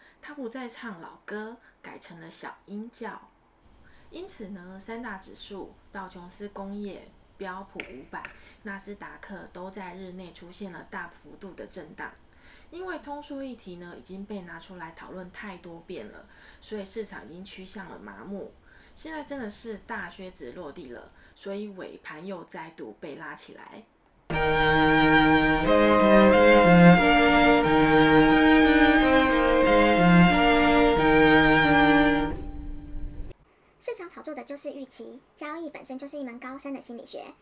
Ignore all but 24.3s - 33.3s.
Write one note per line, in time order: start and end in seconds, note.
24.30 25.63 D#3
24.30 26.99 D#4
24.30 25.63 A#4
24.30 25.66 G5
25.63 25.99 G#3
25.63 26.97 C5
25.63 26.31 D#5
26.00 26.33 G3
26.31 26.64 G#3
26.31 27.63 F5
26.64 26.97 F3
26.97 27.64 A#3
26.97 27.65 D4
26.97 28.97 A#4
27.63 28.31 D#3
27.63 30.29 D#4
27.63 29.63 G5
28.31 28.64 D#4
28.64 28.97 D4
29.00 29.29 C4
29.00 30.32 C5
29.29 29.62 A#3
29.65 29.97 G#3
29.65 30.98 F5
29.97 30.31 F3
30.29 30.96 A#3
30.29 30.96 D4
30.29 32.32 A#4
30.96 32.29 D#3
30.96 31.62 D#4
30.96 32.31 G5
31.62 32.29 D4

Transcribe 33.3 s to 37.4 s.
市场炒作的就是预期，交易本身就是一门高深的心理学，